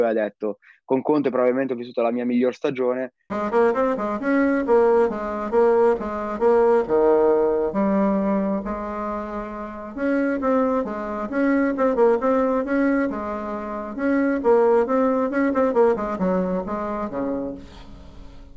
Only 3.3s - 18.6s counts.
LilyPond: \new Staff \with { instrumentName = "bassoon" } { \time 4/4 \tempo 4 = 135 gis8 ais8 c'8 gis8 cis'4 ais4 | gis4 ais4 gis4 ais4 | dis2 g2 | gis2. cis'4 |
c'4 gis4 cis'4 c'8 ais8 | c'4 cis'4 gis2 | cis'4 ais4 c'4 cis'8 c'8 | ais8 gis8 fis4 gis4 cis4 | }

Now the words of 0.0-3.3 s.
ha detto con Conte probabilmente ho vissuto la mia miglior stagione